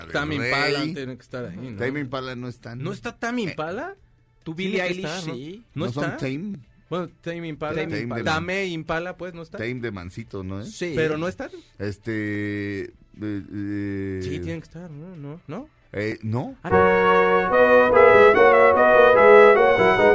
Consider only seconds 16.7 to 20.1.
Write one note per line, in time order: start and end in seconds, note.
16.70 17.49 F#3
16.70 17.91 F#4
16.70 17.49 A#4
16.70 17.51 C#5
17.49 17.90 B3
17.49 18.35 B4
17.49 17.92 D#5
17.91 18.11 A#3
17.91 18.33 G#4
17.91 18.34 E5
18.13 18.33 G#3
18.34 18.74 A#3
18.34 19.14 F#4
18.34 18.75 C#5
18.34 18.52 F#5
18.52 18.73 E5
18.74 18.94 B3
18.74 19.57 B4
18.74 19.15 D#5
18.94 19.14 A#3
19.14 19.56 G#3
19.14 19.54 G#4
19.14 19.55 E5
19.55 19.76 A#3
19.55 19.75 F#4
19.55 19.75 C#5
19.55 20.15 F#5
19.75 19.97 F#3
19.75 19.97 E4
19.75 19.95 A#4
19.97 20.15 G#3
19.97 20.15 D#4
19.97 20.15 B4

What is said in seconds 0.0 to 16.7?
del Tame Rey. Impala tiene que estar ahí, ¿no? Tame Impala no está. ¿No está Tame Impala? ¿Tú Billie Eilish, sí. ¿No, ¿No son está? Tame? Bueno, Tame Impala. Tame Impala. Tame Impala, pues, ¿no está? Tame de Mancito, ¿no es? Sí. Pero no están. Este. eh, eh, Sí, tienen que estar, ¿no? ¿No? ¿No? eh, no. Ah,